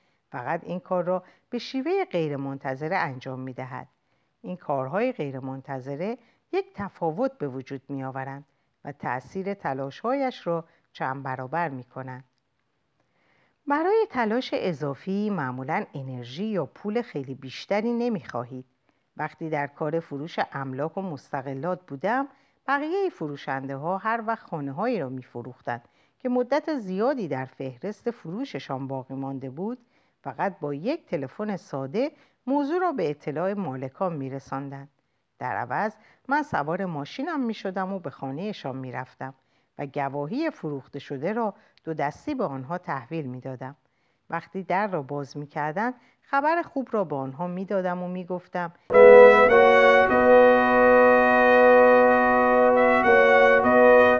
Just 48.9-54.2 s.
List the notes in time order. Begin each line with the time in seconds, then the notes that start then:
48.90 G#3 B3 B4 E5
49.47 A#3 F#4 C#5 F#5
50.09 B3 B4 D#5
52.75 E5
53.03 A#3 C#5 F#5
53.62 B3 B4 D#5